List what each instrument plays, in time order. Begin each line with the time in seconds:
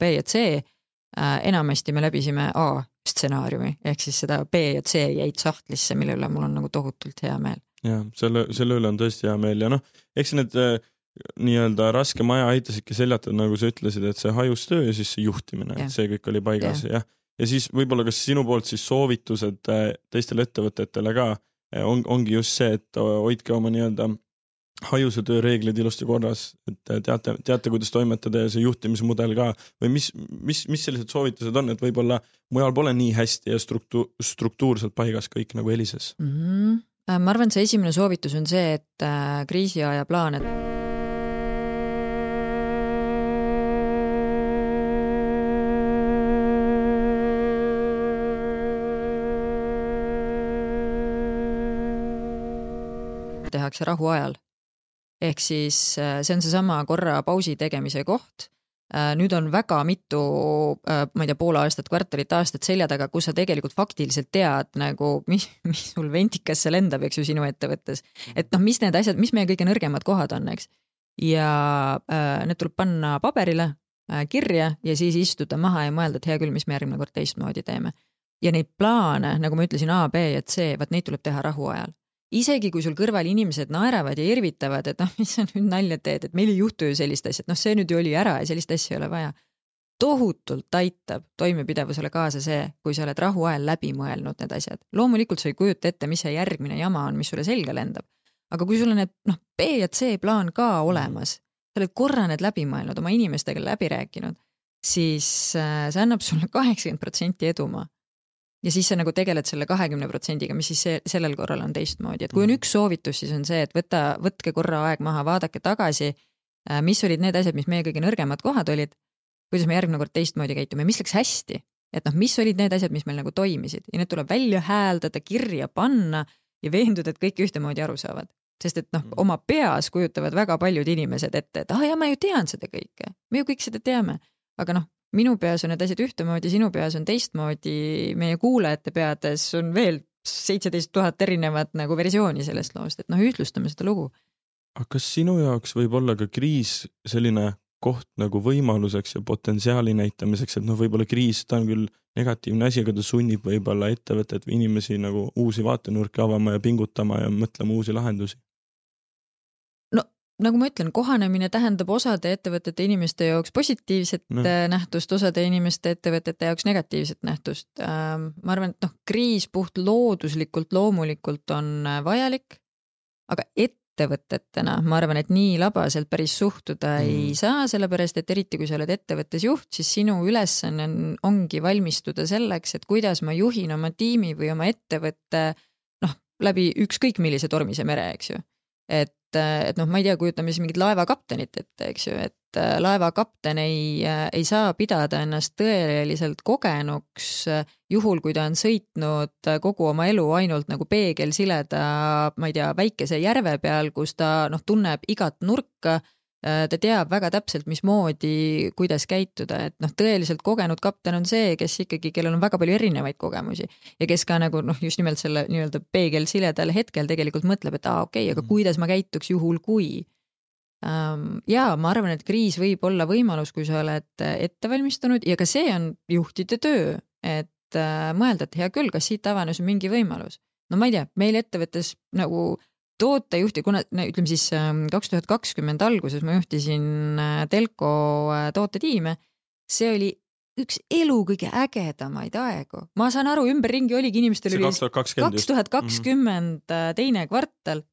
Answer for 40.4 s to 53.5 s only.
40.40 cello D#3, viola A#3, violin F#4 D#5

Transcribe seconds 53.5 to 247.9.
tehakse rahuajal. ehk siis äh, see on seesama korra pausi tegemise koht Äh, nüüd on väga mitu, äh, ma ei tea, pool aastat, kvartalit, aastat selja taga, kus sa tegelikult faktiliselt tead nagu, mis, mis sul ventikasse lendab, eks ju, sinu ettevõttes. et noh, mis need asjad, mis meie kõige nõrgemad kohad on, eks. ja äh, need tuleb panna paberile äh,, kirja ja siis istuda maha ja mõelda, et hea küll, mis me järgmine kord teistmoodi teeme. Ja neid plaane, nagu ma ütlesin, A, B ja C, vaat neid tuleb teha rahuajal isegi kui sul kõrval inimesed naeravad ja irvitavad, et noh, mis sa nüüd nalja teed, et meil ei juhtu ju sellist asja, et noh, see nüüd ju oli ära ja sellist asja ei ole vaja. tohutult aitab toimepidevusele kaasa see, kui sa oled rahuajal läbi mõelnud need asjad. loomulikult sa ei kujuta ette, mis see järgmine jama on, mis sulle selga lendab. aga kui sul on need noh, B ja C plaan ka olemas, sa oled korra need läbi mõelnud, oma inimestega läbi rääkinud, siis äh, see annab sulle kaheksakümmend protsenti edumaa ja siis sa nagu tegeled selle kahekümne protsendiga, mis siis see, sellel korral on teistmoodi, et kui on mm. üks soovitus, siis on see, et võta, võtke korra aeg maha, vaadake tagasi, äh, mis olid need asjad, mis meie kõige nõrgemad kohad olid, kuidas me järgmine kord teistmoodi käitume, mis läks hästi. et noh, mis olid need asjad, mis meil nagu toimisid ja need tuleb välja hääldada, kirja panna ja veenduda, et kõik ühtemoodi aru saavad. sest et noh, mm. oma peas kujutavad väga paljud inimesed ette, et ah ja ma ju tean seda kõike, me ju kõik seda teame. aga noh, minu peas on need asjad ühtemoodi, sinu peas on teistmoodi, meie kuulajate peades on veel seitseteist tuhat erinevat nagu versiooni sellest loost, et noh, ühtlustame seda lugu. aga kas sinu jaoks võib olla ka kriis selline koht nagu võimaluseks ja potentsiaali näitamiseks, et noh, võib-olla kriis, ta on küll negatiivne asi, aga ta sunnib võib-olla ettevõtet või inimesi nagu uusi vaatenurki avama ja pingutama ja mõtlema uusi lahendusi? Nagu ma ütlen, kohanemine tähendab osade ettevõtete inimeste jaoks positiivset no. Äh, nähtust, osade inimeste ettevõtete jaoks negatiivset nähtust. Ähm, ma arvan, et noh, kriis puht looduslikult, loomulikult on äh, vajalik, aga ettevõtetena ma arvan, et nii labaselt päris suhtuda mm. ei saa, sellepärast et eriti kui sa oled ettevõttes juht, siis sinu ülesanne on, ongi valmistuda selleks, et kuidas ma juhin oma tiimi või oma ettevõtte noh, läbi ükskõik millise tormise mere, eks ju. et et, noh, ma ei tea, kujutame siis mingit laevakaptenit ette, eks ju, et äh, laevakapten ei, äh, ei saa pidada ennast tõeliselt kogenuks äh, juhul, kui ta on sõitnud kogu oma elu ainult nagu peegelsileda, ma ei tea, väikese järve peal, kus ta noh, tunneb igat nurka ta teab väga täpselt, mismoodi, kuidas käituda, et noh, tõeliselt kogenud kapten on see, kes ikkagi, kellel on väga palju erinevaid kogemusi. ja kes ka nagu noh, just nimelt selle nii-öelda peegelsiledal hetkel tegelikult mõtleb, et aa, okei okay,, aga mhm. kuidas ma käituks juhul, kui. Ähm, jaa, ma arvan, et kriis võib olla võimalus, kui sa oled ette valmistunud ja ka see on juhtide töö, et äh, mõelda, et hea küll, kas siit avanes mingi võimalus. no ma ei tea, meil ettevõttes nagu tootejuhti, kuna ütleme siis ähm, kaks tuhat kakskümmend alguses ma juhtisin äh, Telko äh, tootetiime, see oli üks elu kõige ägedamaid aegu, ma saan aru, ümberringi oligi inimestel oli kaks tuhat kakskümmend äh, teine kvartal,